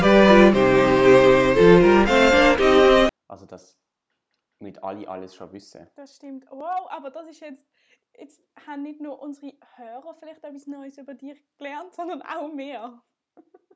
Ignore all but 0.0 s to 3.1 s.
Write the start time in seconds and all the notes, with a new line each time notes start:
0.00 G3 G4 B4 D5
0.29 F4
0.53 C3 D#4 G4 C5
1.54 F3 F4 A4
1.81 G3 A#4
2.05 A3 C4 C5 F5
2.31 A#3 D4
2.57 C4 D#4 G4 D#5
2.85 C4